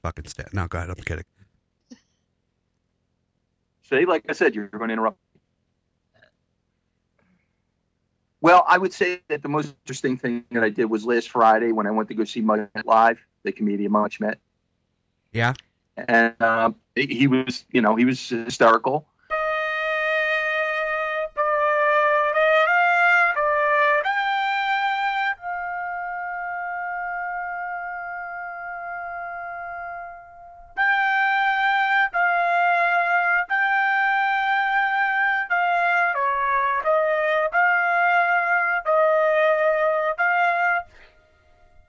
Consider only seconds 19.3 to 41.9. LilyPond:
\new Staff \with { instrumentName = "trumpet" } { \time 4/4 \tempo 4 = 89 dis''2. d''4~ | d''8 dis''8 f''4 d''4 g''4~ | g''4 f''2.~ | f''1~ |
f''4 g''2 f''4~ | f''4 g''2. | f''4 cis''4 dis''4 f''4~ | f''4 dis''2 f''4 | }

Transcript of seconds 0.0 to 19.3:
fucking stand. No, go ahead. I'm kidding. See, like I said, you're going to interrupt. Well, I would say that the most interesting thing that I did was last Friday when I went to go see Mudge live, the comedian Much Met, Yeah. and uh, he was, you know, he was hysterical.